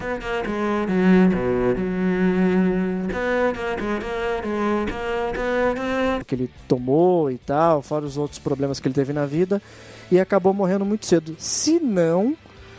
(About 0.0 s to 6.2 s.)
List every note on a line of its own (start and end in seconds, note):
0.00 0.21 B3
0.21 0.43 A#3
0.46 0.88 G#3
0.88 1.32 F#3
1.33 1.75 B2
1.75 3.09 F#3
3.12 3.55 B3
3.55 3.77 A#3
3.79 4.01 G#3
4.01 4.43 A#3
4.43 4.87 G#3
4.90 5.34 A#3
5.35 5.76 B3
5.76 6.21 C4